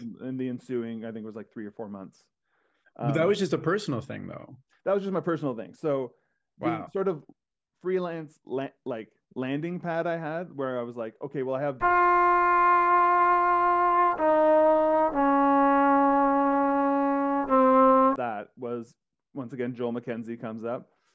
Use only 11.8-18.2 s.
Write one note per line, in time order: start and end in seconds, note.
11.81 14.17 F4
14.18 15.12 D#4
15.12 17.48 C#4
17.48 18.16 C4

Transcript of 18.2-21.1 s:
that was once again Joel McKenzie comes up.